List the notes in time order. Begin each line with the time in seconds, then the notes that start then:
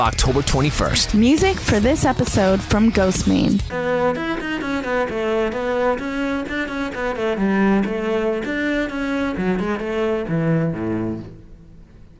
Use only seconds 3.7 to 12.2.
3.70 B3
4.15 E4
4.40 D#4
4.61 C#4
4.83 B3
5.09 A3
5.52 B3
5.98 C#4
6.48 D4
6.68 C#4
6.94 B3
7.16 A3
7.37 G3
7.85 A3
8.45 D4
8.89 C#4
9.37 F#3
9.60 G#3
9.79 A3
10.28 E3
10.73 A2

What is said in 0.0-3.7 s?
October 21st. Music for this episode from Ghostemane.